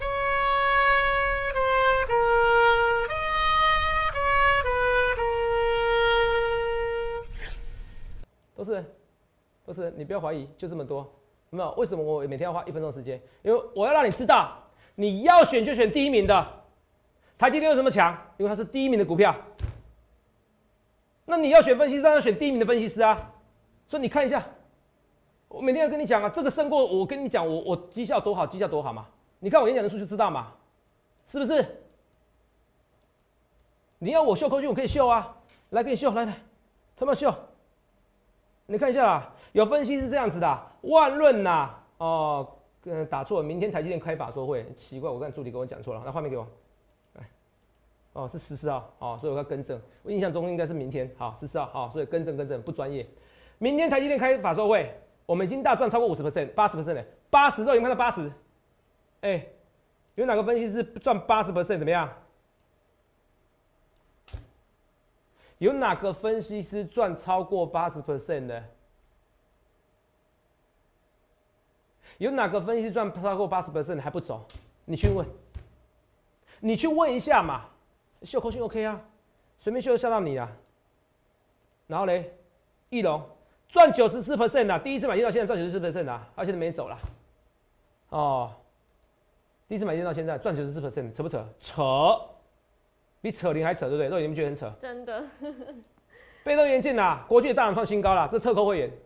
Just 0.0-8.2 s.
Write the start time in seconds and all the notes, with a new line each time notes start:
0.00 C#5
1.54 C5
2.08 A#4
3.08 D#5
4.13 C#5
4.64 B4
5.16 A#4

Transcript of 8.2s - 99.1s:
都是人，都是人，你不要怀疑，就这么多。没有？为什么我每天要花一分钟时间？因为我要让你知道，你要选就选第一名的。台积电为什么强？因为它是第一名的股票。那你要选分析师，当然选第一名的分析师啊。所以你看一下，我每天要跟你讲啊，这个胜过我跟你讲，我我绩效多好，绩效多好嘛。你看我演讲的书就知道嘛，是不是？你要我秀口讯，我可以秀啊，来给你秀，来来，他们秀。你看一下啊。有分析是这样子的，万润呐，哦，嗯，打错了，明天台积电开法说会，奇怪，我看助理跟我讲错了，那画面给我，来，哦，是十四号，哦，所以我要更正，我印象中应该是明天，好，十四号，好，所以更正更正，不专业。明天台积电开法说会，我们已经大赚超过五十 percent，八十 percent 了，八十都已经看到八十，哎，有哪个分析师赚八十 percent 怎么样？有哪个分析师赚超过八十 percent 的？有哪个分析师赚超过八十 percent 还不走？你去问，你去问一下嘛。秀口讯 OK 啊，随便秀就吓到你啊。然后嘞，翼龙 赚九十四 percent 啊，第一次买进到现在赚九十四 percent 啊，而且没走了。哦，第一次买进到现在赚九十四 percent，扯不扯？扯，比扯零还扯，对不对？肉你们觉得很扯？真的。被动元件呐，国际大涨创新高了，这特扣会员。